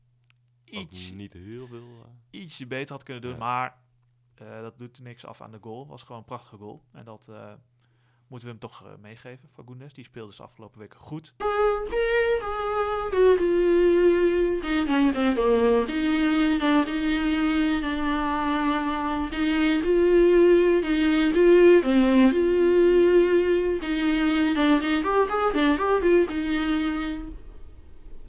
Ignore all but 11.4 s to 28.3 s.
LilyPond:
\new Staff \with { instrumentName = "viola" } { \time 4/4 \tempo 4 = 121 gis'4 ais'4 gis'4. fis'8 | f'2~ f'8 dis'8 cis'8 c'8 | ais4 dis'4. d'8 dis'4~ | dis'4 d'2. |
dis'4 f'2 dis'4 | f'4 c'4 f'2~ | f'4 dis'4. d'8 dis'8 g'8 | gis'8 d'8 g'8 f'8 dis'2 | }